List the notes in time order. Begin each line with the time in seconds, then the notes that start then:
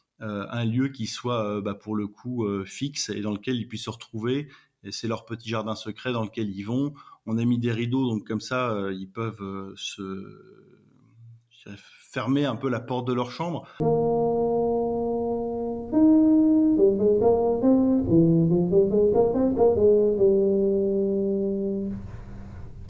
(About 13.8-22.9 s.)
13.80 A#3
15.92 D#4
16.77 G3
16.98 G#3
17.20 A#3
17.61 C4
18.09 E3
18.49 F3
18.71 G3
18.90 G#3
19.14 A#3
19.33 C4
19.56 A#3
19.75 G#3
20.17 G3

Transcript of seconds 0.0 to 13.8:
un lieu qui soit bah, pour le coup fixe et dans lequel ils puissent se retrouver et c'est leur petit jardin secret dans lequel ils vont. On a mis des rideaux, donc comme ça, euh, ils peuvent euh, se fermer un peu la porte de leur chambre.